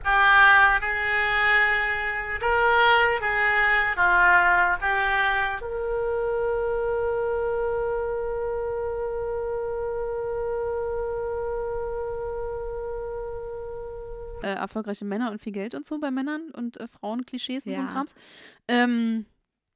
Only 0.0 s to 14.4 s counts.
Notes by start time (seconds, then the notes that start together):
0.04 G4
0.80 G#4
2.41 A#4
3.20 G#4
3.96 F4
4.81 G4
5.61 A#4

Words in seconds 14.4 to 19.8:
äh, erfolgreiche Männer und viel Geld und so bei Männern und äh, Frauen-Klischees und so Ja. ein Krams. Ähm,